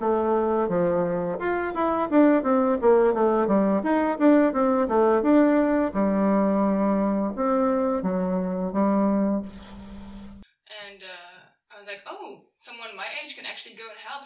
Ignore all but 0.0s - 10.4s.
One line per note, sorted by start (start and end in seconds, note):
0.00 0.68 A3
0.68 1.38 F3
1.39 1.73 F4
1.74 2.09 E4
2.10 2.43 D4
2.43 2.77 C4
2.81 3.14 A#3
3.14 3.47 A3
3.47 3.82 G3
3.82 4.17 D#4
4.18 4.53 D4
4.53 4.87 C4
4.88 5.22 A3
5.22 5.91 D4
5.93 7.33 G3
7.35 8.02 C4
8.02 8.72 F#3
8.72 9.42 G3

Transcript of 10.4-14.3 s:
And uh, I was like, oh, someone my age can actually go and help.